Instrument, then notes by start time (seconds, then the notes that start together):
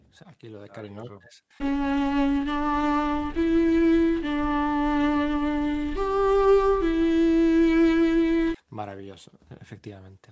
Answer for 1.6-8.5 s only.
viola
1.60 C#4
2.46 D4
3.35 E4
4.22 D4
5.96 G4
6.81 E4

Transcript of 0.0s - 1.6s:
O sea, aquí lo de Karinor es